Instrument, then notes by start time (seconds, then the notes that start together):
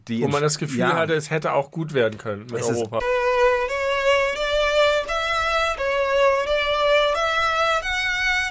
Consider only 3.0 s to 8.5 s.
violin
3.00 B4
3.68 C#5
4.35 D5
5.08 E5
5.77 C#5
6.46 D5
7.14 E5
7.82 F#5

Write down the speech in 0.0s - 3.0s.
Die Wo man das Gefühl Ja. hatte, es hätte auch gut werden können mit es Europa.